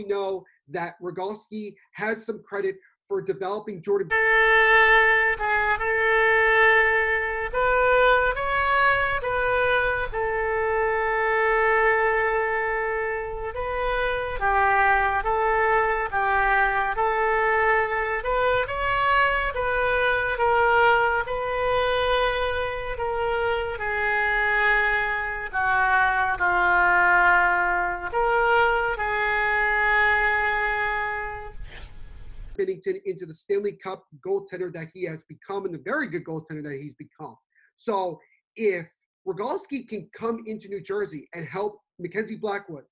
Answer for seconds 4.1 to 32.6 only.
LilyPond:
\new Staff \with { instrumentName = "oboe" } { \time 4/4 \tempo 4 = 70 a'4. gis'8 a'2 | b'4 cis''4 b'4 a'4~ | a'2. b'4 | g'4 a'4 g'4 a'4~ |
a'8 b'8 cis''4 b'4 ais'4 | b'2 ais'4 gis'4~ | gis'4 fis'4 f'2 | ais'4 gis'2. | }